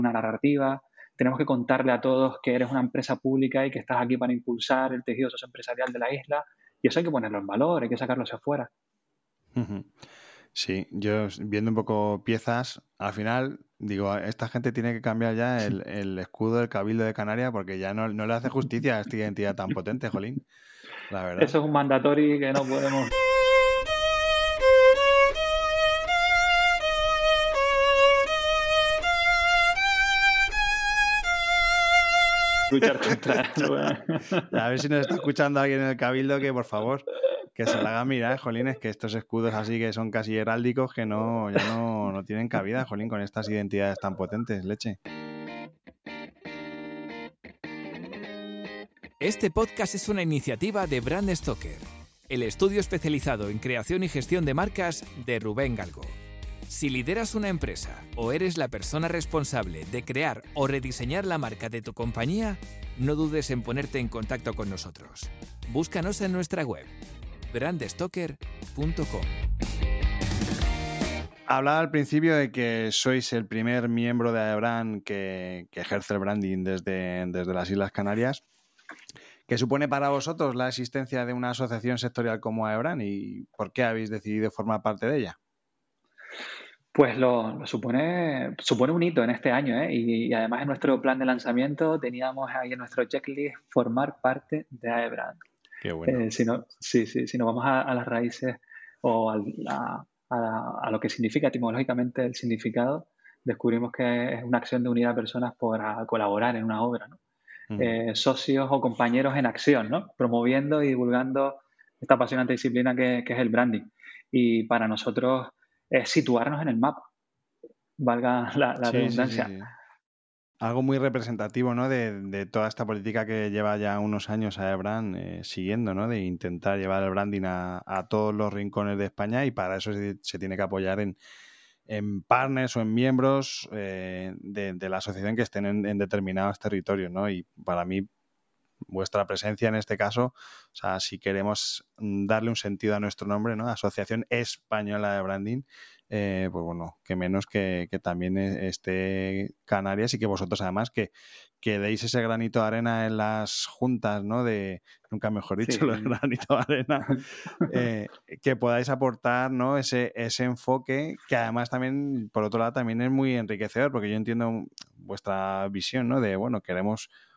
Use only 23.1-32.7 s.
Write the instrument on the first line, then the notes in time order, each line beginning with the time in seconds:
violin
23.11 C5
23.85 D#5
24.60 C5
24.95 C#5
25.34 D#5
26.07 F5
26.80 D#5
27.53 C#5
28.26 D#5
29.02 F5
29.75 G5
30.51 G#5
31.23 F5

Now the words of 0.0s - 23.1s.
una narrativa, tenemos que contarle a todos que eres una empresa pública y que estás aquí para impulsar el tejido socioempresarial de la isla. Y eso hay que ponerlo en valor, hay que sacarlo hacia afuera. Sí, yo viendo un poco piezas, al final digo, esta gente tiene que cambiar ya el, escudo del Cabildo de Canarias porque ya no, le hace justicia a esta identidad tan potente, Jolín. La verdad. Eso es un mandatorio que no podemos